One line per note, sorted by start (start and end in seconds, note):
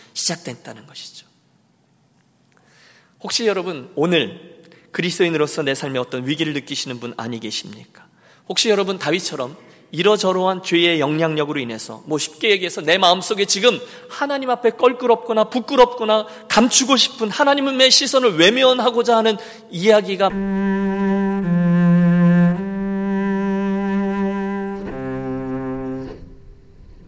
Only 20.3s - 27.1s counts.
20.30 21.42 G3
21.42 22.55 F3
22.55 24.86 G3
24.90 26.06 C3